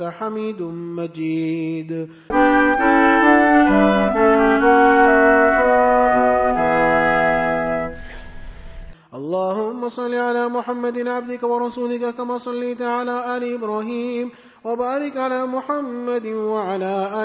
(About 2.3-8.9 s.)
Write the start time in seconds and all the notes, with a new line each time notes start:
2.30 B3 D4 G4 G5
2.78 C#4 E4 A4
3.20 D4 F#5
3.47 D4
3.65 G3 B4 E5
3.92 C#4
4.07 A3 B3
4.13 C#4 A4
4.37 G4
4.59 A#3 F#4 F#5
5.06 E5
5.55 B3
5.62 B3 D#5
6.11 B2
6.53 E3 G#4 E5